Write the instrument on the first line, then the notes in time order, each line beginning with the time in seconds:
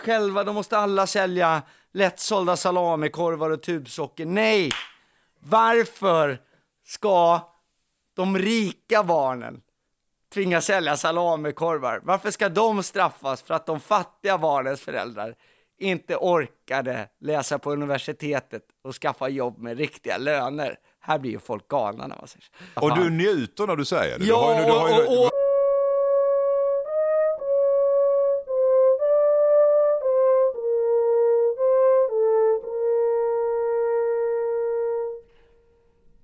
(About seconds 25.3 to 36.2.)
horn
25.30 C#5
26.85 D#5
27.38 C#5
28.46 C5
28.98 D5
30.01 C5
30.54 A#4
31.56 C5
32.08 A4
32.63 A#4